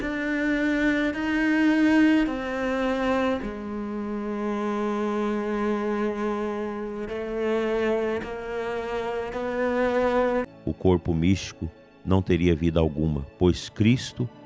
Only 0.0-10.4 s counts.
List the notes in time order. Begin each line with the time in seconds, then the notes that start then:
0.00 D4
1.13 D#4
2.26 C4
3.42 G#3
7.08 A3
8.22 A#3
9.32 B3